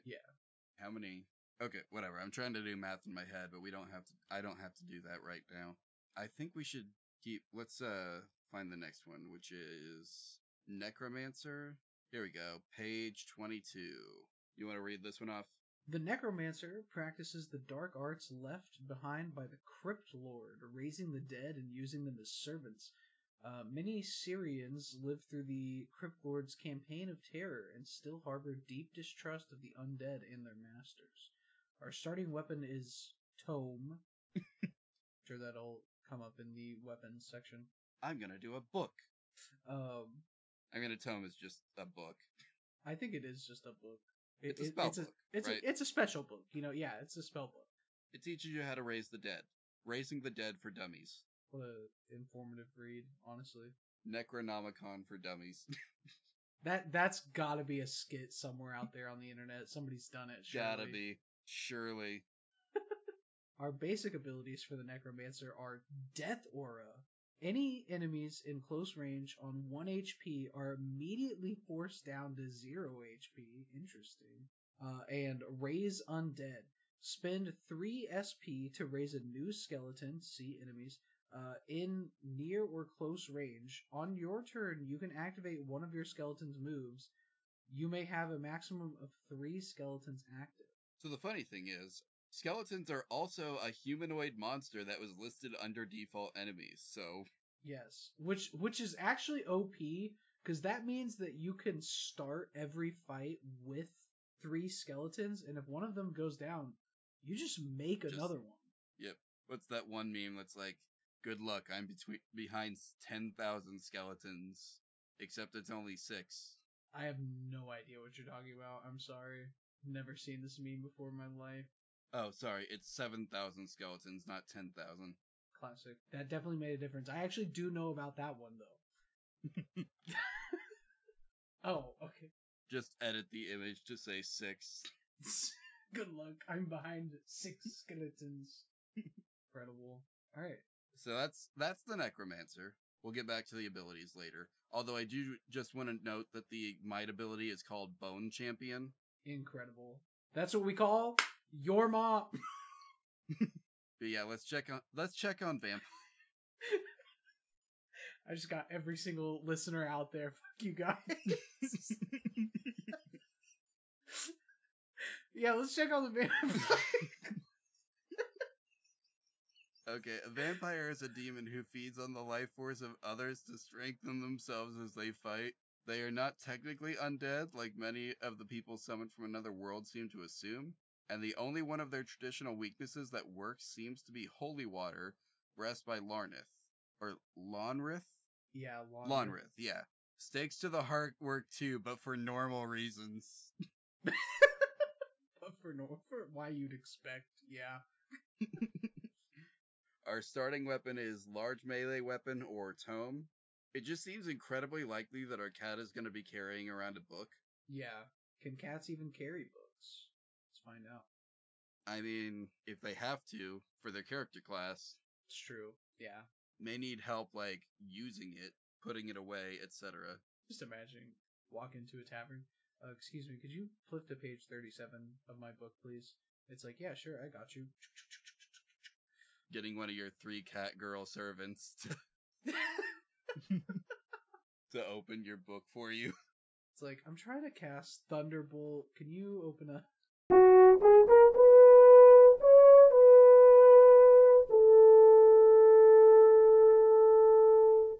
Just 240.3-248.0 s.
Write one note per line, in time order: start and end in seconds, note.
240.30 240.80 F#4
240.81 241.07 G#4
241.07 241.33 A#4
241.34 242.38 B4
242.40 242.91 C#5
242.91 244.47 B4
244.49 248.00 A4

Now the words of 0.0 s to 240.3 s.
Yeah. How many? Okay, whatever. I'm trying to do math in my head, but we don't have to. I don't have to do that right now. I think we should keep. Let's uh find the next one, which is necromancer. Here we go. Page twenty-two. You want to read this one off? The Necromancer practices the dark arts left behind by the Crypt Lord, raising the dead and using them as servants. Uh, many Syrians lived through the Crypt Lord's campaign of terror and still harbor deep distrust of the undead and their masters. Our starting weapon is Tome. sure that'll come up in the weapons section. I'm gonna do a book. Um, I'm gonna tell him it's just a book. I think it is just a book. It- It's a spell it's book, A, it's right? a it's a special book. You know, yeah, it's a spell book. It teaches you how to raise the dead. Raising the dead for dummies. What a informative read, honestly. Necronomicon for dummies. That that's got to be a skit somewhere out there on the internet. Somebody's done it. Gotta be. Surely. Our basic abilities for the Necromancer are Death Aura. Any enemies in close range on 1 HP are immediately forced down to 0 HP. Interesting. Uh, and Raise Undead. Spend 3 SP to raise a new skeleton, see enemies, uh, in near or close range. On your turn, you can activate one of your skeleton's moves. You may have a maximum of 3 skeletons active. So the funny thing is, skeletons are also a humanoid monster that was listed under default enemies. So Yes, which which is actually OP because that means that you can start every fight with three skeletons, and if one of them goes down, you just make Just- another one. Yep. What's that one meme that's like, "Good luck, I'm between behind ten thousand skeletons, except it's only six. I have no idea what you're talking about. I'm sorry, never seen this meme before in my life. Oh, sorry, it's seven thousand skeletons, not ten thousand. Classic. That definitely made a difference. I actually do know about that one though. oh, okay. Just edit the image to say six. Good luck. I'm behind six skeletons. Incredible. All right. So that's that's the necromancer. We'll get back to the abilities later. Although I do just want to note that the might ability is called Bone Champion. Incredible. That's what we call your mom. But yeah, let's check on let's check on Vamp. I just got every single listener out there. Fuck you guys. yeah, let's check on the vampire. Okay, a vampire is a demon who feeds on the life force of others to strengthen themselves as they fight. They are not technically undead, like many of the people summoned from another world seem to assume, and the only one of their traditional weaknesses that works seems to be holy water, blessed by Larnith. Or Lonrith? yeah, Lonrith. Lonrith, yeah. Stakes to the heart work too, but for normal reasons. But for no, for why you'd expect, yeah. Our starting weapon is large melee weapon or tome. It just seems incredibly likely that our cat is going to be carrying around a book. Yeah. Can cats even carry books? Let's find out. I mean, if they have to for their character class, It's true. Yeah. may need help like using it, putting it away, etc. Just imagine walk into a tavern. Uh, excuse me, could you flip to page 37 of my book, please? It's like, yeah, sure, I got you. Getting one of your three cat girl servants to, to open your book for you. It's like, I'm trying to cast Thunderbolt. Can you open a.